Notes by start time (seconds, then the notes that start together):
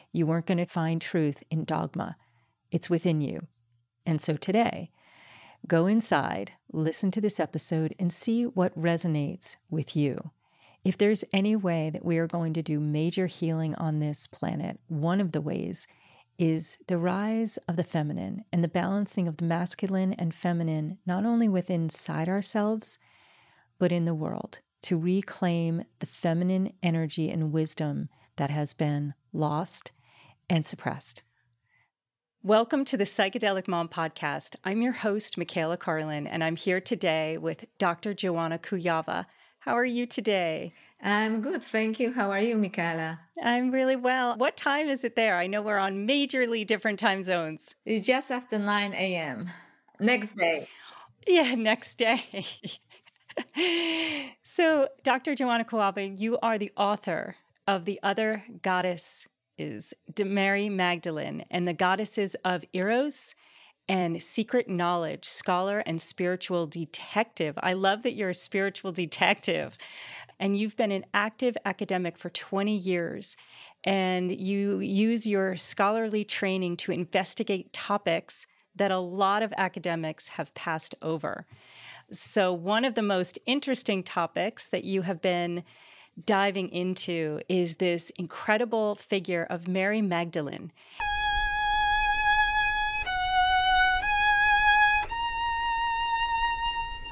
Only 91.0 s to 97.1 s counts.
91.00 G#5
93.05 F#5
94.02 G#5
95.09 A#5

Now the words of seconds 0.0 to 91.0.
you weren't going to find truth in dogma. It's within you. And so today, go inside, listen to this episode, and see what resonates with you. If there's any way that we are going to do major healing on this planet, one of the ways is the rise of the feminine and the balancing of the masculine and feminine, not only within inside ourselves, but in the world, to reclaim the feminine energy and wisdom that has been lost and suppressed. Welcome to the Psychedelic Mom Podcast. I'm your host, Michaela Carlin, and I'm here today with Dr. Joanna Kujawa. How are you today? I'm good, thank you. How are you, Michaela? I'm really well. What time is it there? I know we're on majorly different time zones. It's just after 9 a.m. Next day. Yeah, next day. so, Dr. Joanna Kujawa, you are the author of The Other Goddess is Mary Magdalene and the Goddesses of Eros and secret knowledge, scholar and spiritual detective. I love that you're a spiritual detective and you've been an active academic for 20 years and you use your scholarly training to investigate topics that a lot of academics have passed over. So, one of the most interesting topics that you have been diving into is this incredible figure of Mary Magdalene.